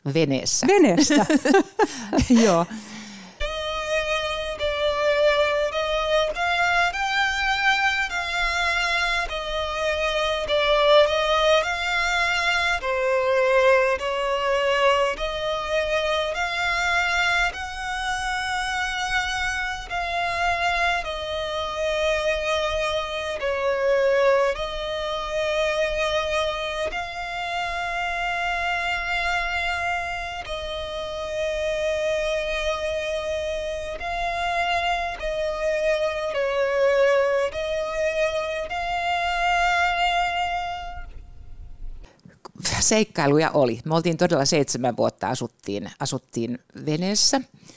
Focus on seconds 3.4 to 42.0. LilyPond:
\new Staff \with { instrumentName = "violin" } { \time 4/4 \tempo 4 = 51 dis''4 d''4 dis''8 f''8 g''4 | f''4 dis''4 d''8 dis''8 f''4 | c''4 cis''4 dis''4 f''4 | fis''2 f''4 dis''4~ |
dis''4 cis''4 dis''2 | f''2. dis''4~ | dis''2 f''4 dis''4 | cis''4 dis''4 f''2 | }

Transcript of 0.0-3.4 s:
Veneessä. Veneessä? Joo.